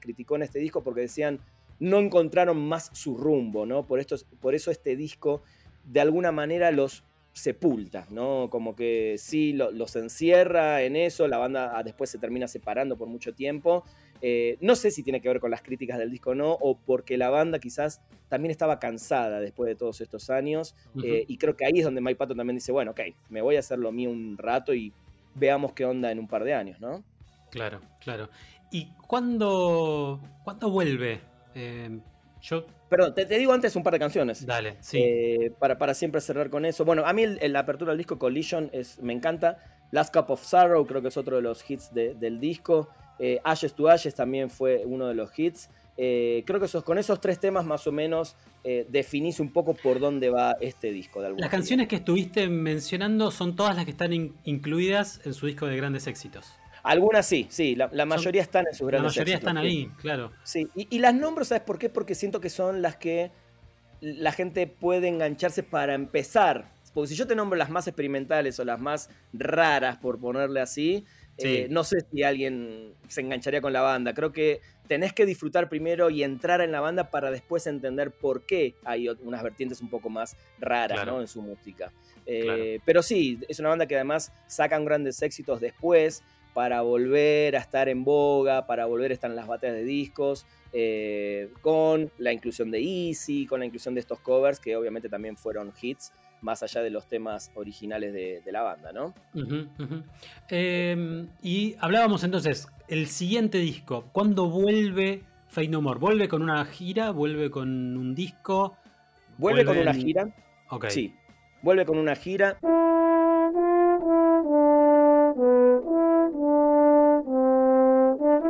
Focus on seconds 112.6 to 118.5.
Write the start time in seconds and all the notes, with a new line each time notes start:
112.63 E4
113.53 F4
114.00 E4
114.43 D4
115.35 B3
115.85 E4
116.32 D4
117.24 C4
118.18 D4
118.40 E4